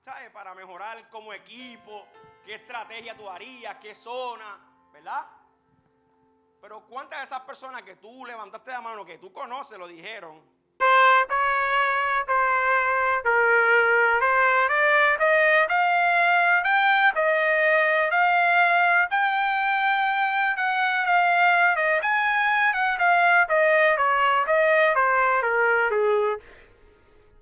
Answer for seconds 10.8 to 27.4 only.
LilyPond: \new Staff \with { instrumentName = "trumpet" } { \time 4/4 \tempo 4 = 123 c''4 cis''2 c''4~ | c''4 ais'2 c''4 | d''4 dis''4 f''2 | g''4 dis''2 f''4~ |
f''4 g''2. | fis''4 f''4. dis''8 gis''4~ | gis''8 fis''8 f''4 dis''4 cis''4 | dis''4 c''4 ais'4 gis'4 | }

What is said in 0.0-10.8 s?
para mejorar como equipo qué estrategia tú harías, qué zona, ¿verdad? Pero ¿cuántas de esas personas que tú levantaste la mano, que tú conoces, lo dijeron,